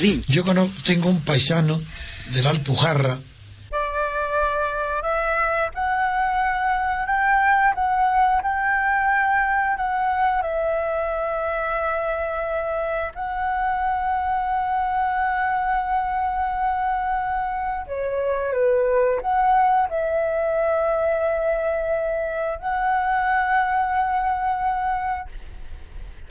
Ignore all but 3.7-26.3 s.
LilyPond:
\new Staff \with { instrumentName = "flute" } { \time 4/4 \tempo 4 = 89 d''2 e''4 fis''4~ | fis''4 g''4 fis''4 g''4~ | g''4 fis''4 e''2~ | e''2 fis''2~ |
fis''1~ | fis''4 cis''4 b'4 fis''4 | e''1 | fis''1 | }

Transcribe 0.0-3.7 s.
Yo tengo un paisano de la Alpujarra,